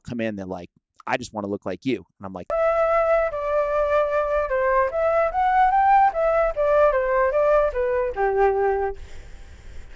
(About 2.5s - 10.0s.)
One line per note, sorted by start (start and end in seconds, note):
2.50 3.31 E5
3.31 4.49 D5
4.49 4.89 C5
4.91 5.31 E5
5.31 5.70 F#5
5.70 6.11 G5
6.13 6.53 E5
6.55 6.91 D5
6.91 7.31 C5
7.31 7.71 D5
7.73 8.13 B4
8.15 8.96 G4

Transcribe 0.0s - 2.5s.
come in they're like i just want to look like you. And i'm like